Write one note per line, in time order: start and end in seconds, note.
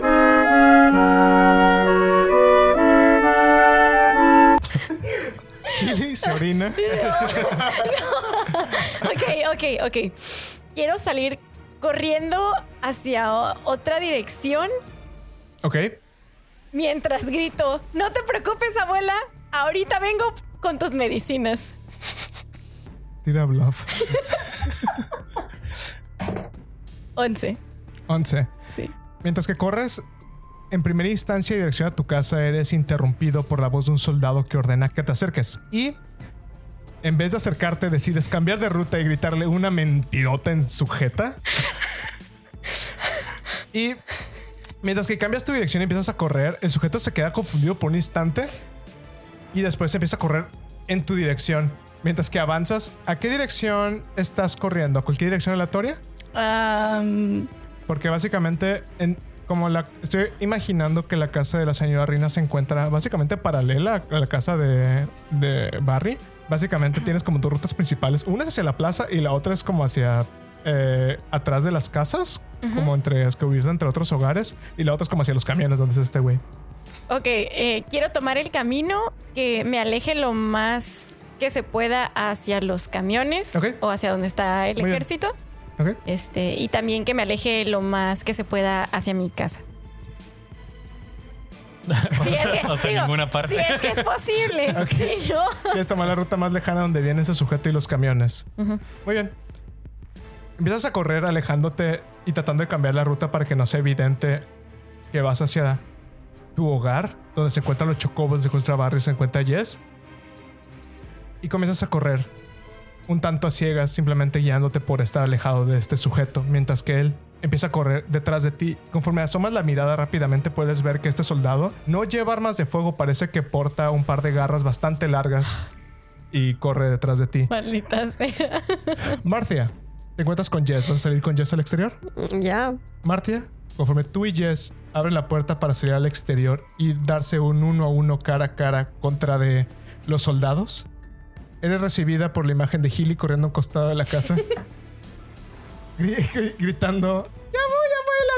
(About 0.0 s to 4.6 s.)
0.00 0.46 C4
0.00 0.45 D#4
0.00 0.92 G#4
0.00 0.44 D#5
0.44 1.83 C#4
0.44 0.91 C#4
0.44 0.90 F5
0.91 2.28 F#3
0.91 2.27 A#4
0.91 1.85 F#5
1.83 2.73 F#4
1.83 2.29 C#5
2.27 2.75 B3
2.27 2.73 B4
2.27 2.74 D5
2.73 3.20 C#4
2.73 3.19 E4
2.73 4.58 A4
2.73 3.19 E5
3.20 4.12 D4
3.20 4.14 D4
3.20 3.90 F#5
3.91 4.13 G5
4.12 4.58 C#4
4.12 4.58 E4
4.12 4.58 A5